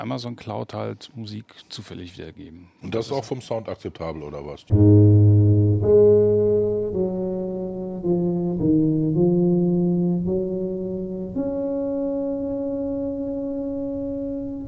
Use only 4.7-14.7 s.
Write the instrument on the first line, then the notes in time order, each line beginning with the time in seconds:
tuba
4.70 G#2
5.82 G#3
6.92 F#3
8.03 F3
8.59 D#3
9.14 F3
10.26 F#3
11.35 C#4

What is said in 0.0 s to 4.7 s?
Amazon Cloud halt Musik zufällig wiedergeben. Und das, das ist auch vom Sound akzeptabel oder was?